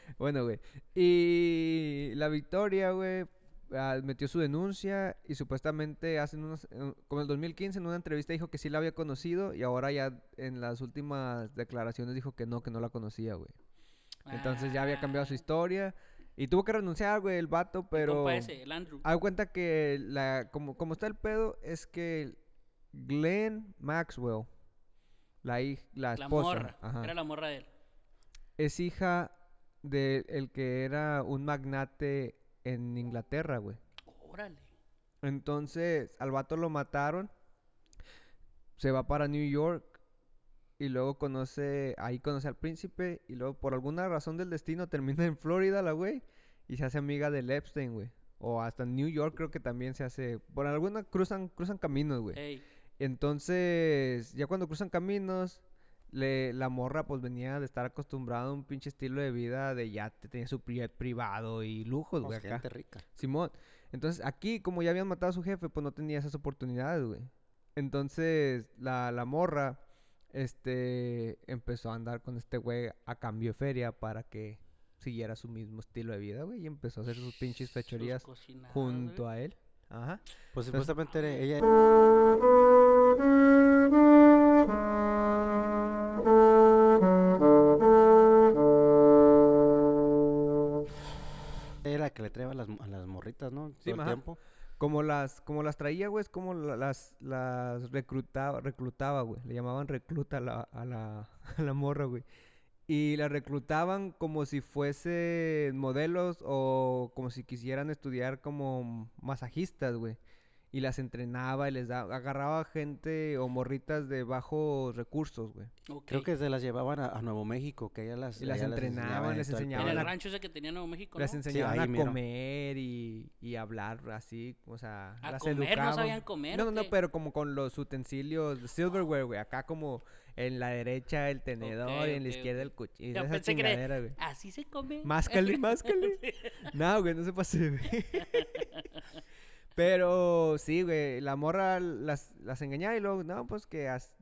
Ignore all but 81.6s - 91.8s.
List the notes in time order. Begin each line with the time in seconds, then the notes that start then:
81.60 A3
82.39 B3
83.16 C#4
83.90 D4
84.67 G#3
86.24 A3
87.00 F#3
87.38 D3
87.79 A3
88.52 D3